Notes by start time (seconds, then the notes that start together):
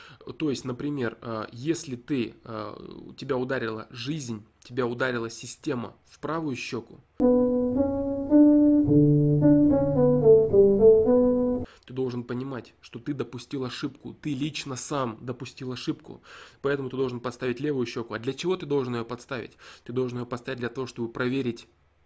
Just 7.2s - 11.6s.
7.20 B3
7.75 C#4
8.30 D4
8.87 D3
9.41 D4
9.70 C#4
9.95 B3
10.21 A3
10.52 G3
10.79 A3
11.05 B3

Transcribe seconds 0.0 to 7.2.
То есть, например, э, если ты, э, тебя ударила жизнь, тебя ударила система в правую щеку,